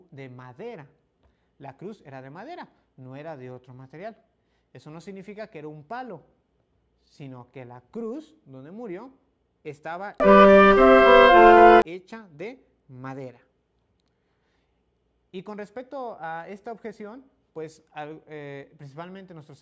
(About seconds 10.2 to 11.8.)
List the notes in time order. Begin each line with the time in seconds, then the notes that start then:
10.20 G3 G4 B4 D5
10.47 D5
10.76 C4 C5 E5
11.04 B3
11.28 A3 F4 F5
11.55 B4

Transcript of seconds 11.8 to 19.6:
hecha de madera. Y con respecto a esta objeción, pues eh, principalmente nuestros